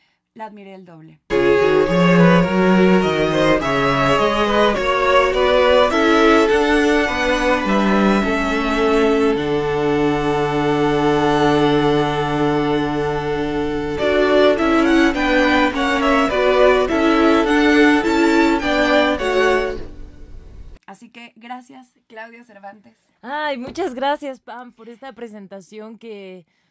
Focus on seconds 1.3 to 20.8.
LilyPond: <<
  \new Staff \with { instrumentName = "violin" } { \time 4/4 \tempo 4 = 104 cis''2. dis''4 | e''4 dis''4 cis''4 d''4 | e''4 fis''2 e''4~ | e''2 fis''2~ |
fis''1~ | fis''2 d''4 e''8 fis''8 | g''4 fis''8 e''8 d''4 e''4 | fis''4 a''4 g''4 fis''4 | }
  \new Staff \with { instrumentName = "violin" } { \time 4/4 gis'4 cis''8 b'8 ais'4. c''8 | cis''4. b'8 cis''4 b'4 | a'2 b'2 | a'1~ |
a'1~ | a'1 | b'4 cis''4 b'4 a'4~ | a'2 d''4 cis''4 | }
  \new Staff \with { instrumentName = "viola" } { \time 4/4 f'8 fis'8 gis'4 fis'2 | gis'2 fis'2 | e'4 d'2. | cis'2 d'2~ |
d'1~ | d'2 fis'4 e'4 | d'4 cis'4 fis'4 e'4 | d'4 e'4 d'4 fis'4 | }
  \new Staff \with { instrumentName = "cello" } { \time 4/4 cis8 dis8 f4 fis4 dis4 | cis4 gis4 ais4 b4 | cis'4 d'4 b4 g4 | a2 d2~ |
d1~ | d2 d'4 cis'4 | b4 ais4 b4 cis'4 | d'4 cis'4 b4 a4 | }
>>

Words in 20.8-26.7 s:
Así que gracias, Claudia Cervantes. Ay, muchas gracias, Pam, por esta presentación que,